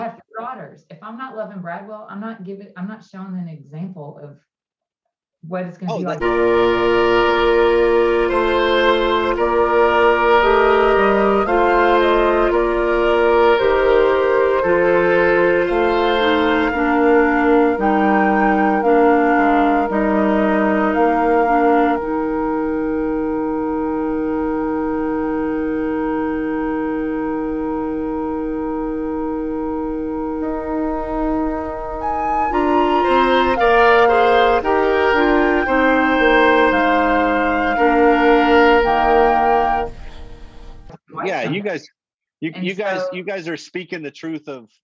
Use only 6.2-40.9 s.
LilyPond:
<<
  \new Staff \with { instrumentName = "flute" } { \time 4/4 \tempo 4 = 57 d''2 c''4 d''4 | dis''4 f''8 dis''8 d''4 c''4~ | c''4 f''2 g''4 | f''4 dis''4 f''4 g''4~ |
g''1~ | g''1~ | g''8 gis''8 ais''4 f''4 g''4~ | g''4 f''2 g''4 | }
  \new Staff \with { instrumentName = "oboe" } { \time 4/4 ais'2 c''4 ais'4~ | ais'4 c''4 ais'2 | a'4 c''4 ais'2~ | ais'1~ |
ais'1~ | ais'1~ | ais'4. c''8 d''8 c''8 ais'4 | c''2 ais'2 | }
  \new Staff \with { instrumentName = "clarinet" } { \time 4/4 f'1 | g'4 f'2 g'4 | f'4. dis'8 d'4 dis'4 | d'4 dis'4. d'8 dis'4~ |
dis'1~ | dis'1~ | dis'4 f'4 ais'8 gis'8 g'8 f'8 | dis'2 d'4 ais4 | }
  \new Staff \with { instrumentName = "bassoon" } { \time 4/4 ais,4 ais4 a4 ais4 | a8 g8 a4 ais4 dis4 | f4 a4 ais4 g4 | ais8 gis8 g4 ais4 dis4~ |
dis1~ | dis2. dis'4~ | dis'4 d'8 c'8 ais4 dis'8 d'8 | c'8 ais8 gis4 ais4 dis4 | }
>>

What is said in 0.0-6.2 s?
have three daughters. If I'm not loving Bradwell, I'm not giving, I'm not showing an example of what it's going to Oh, be like.